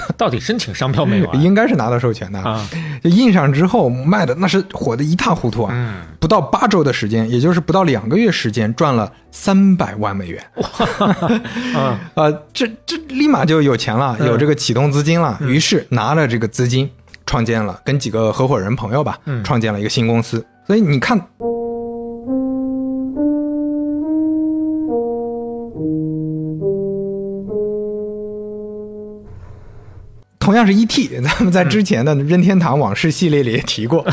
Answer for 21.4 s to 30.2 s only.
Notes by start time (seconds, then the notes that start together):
21.40 A#3
22.27 C4
23.16 D4
24.01 D#4
24.87 A#3
25.75 D#3
26.60 G3
27.48 G#3